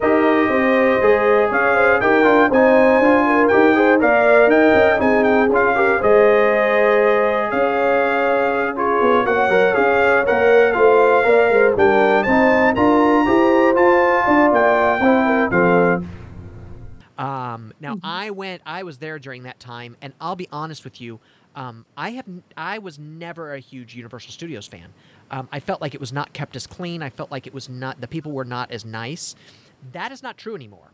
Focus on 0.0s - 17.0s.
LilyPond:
<<
  \new Staff \with { instrumentName = "trumpet" } { \time 4/4 \tempo 4 = 120 dis''2. f''4 | g''4 gis''2 g''4 | f''4 g''4 gis''8 g''8 f''4 | dis''2. f''4~ |
f''4. cis''4 fis''4 f''8~ | f''8 fis''4 f''2 g''8~ | g''8 a''4 ais''2 a''8~ | a''4 g''2 f''4 | }
  \new Staff \with { instrumentName = "horn" } { \time 4/4 ais'4 c''2 cis''8 c''8 | ais'4 c''4. ais'4 c''8 | d''4 dis''4 gis'4. ais'8 | c''2. cis''4~ |
cis''4. gis'4 cis''4.~ | cis''4. c''4 d''8 c''8 ais'8~ | ais'8 c''4 ais'4 c''4.~ | c''8 d''4. c''8 ais'8 a'4 | }
  \new Staff \with { instrumentName = "trombone" } { \time 4/4 g'2 gis'2 | g'8 f'8 dis'4 f'4 g'8 gis'8 | ais'2 dis'4 f'8 g'8 | gis'1~ |
gis'4. f'4 fis'8 ais'8 gis'8~ | gis'8 ais'4 f'4 ais'4 d'8~ | d'8 dis'4 f'4 g'4 f'8~ | f'2 e'4 c'4 | }
  \new Staff \with { instrumentName = "tuba" } { \time 4/4 dis'4 c'4 gis4 cis'4 | dis'8 d'8 c'4 d'4 dis'4 | ais4 dis'8 cis'8 c'4 cis'4 | gis2. cis'4~ |
cis'2 b8 ais8 fis8 cis'8~ | cis'8 ais4 a4 ais8 gis8 g8~ | g8 c'4 d'4 e'4 f'8~ | f'8 d'8 ais4 c'4 f4 | }
>>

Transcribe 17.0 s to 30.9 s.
Um, now, I went, I was there during that time, and I'll be honest with you. Um, I have, I was never a huge Universal Studios fan. Um, I felt like it was not kept as clean. I felt like it was not, the people were not as nice. That is not true anymore.